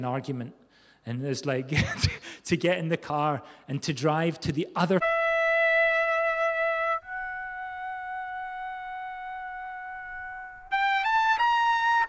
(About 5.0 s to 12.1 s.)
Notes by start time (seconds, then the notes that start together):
5.01 E5
7.01 F#5
10.71 G5
11.04 A5
11.38 A#5